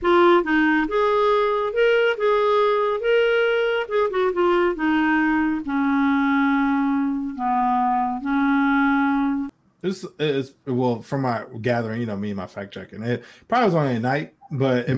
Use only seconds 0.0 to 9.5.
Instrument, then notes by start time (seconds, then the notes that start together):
clarinet
0.01 F4
0.43 D#4
0.88 G#4
1.73 A#4
2.17 G#4
3.00 A#4
3.88 G#4
4.10 F#4
4.32 F4
4.75 D#4
5.65 C#4
7.35 B3
8.21 C#4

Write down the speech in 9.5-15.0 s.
This is well from my gathering, you know, me and my fact checking. It probably was only a night, but it mm-hmm.